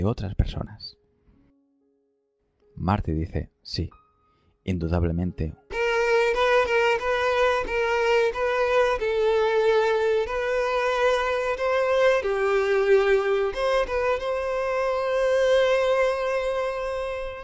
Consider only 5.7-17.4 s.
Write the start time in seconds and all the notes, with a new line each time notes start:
5.71 A#4
6.33 B4
6.65 A#4
6.99 B4
7.67 A#4
8.33 B4
8.99 A4
10.26 B4
11.57 C5
12.22 G4
13.53 C5
13.87 B4
14.19 C5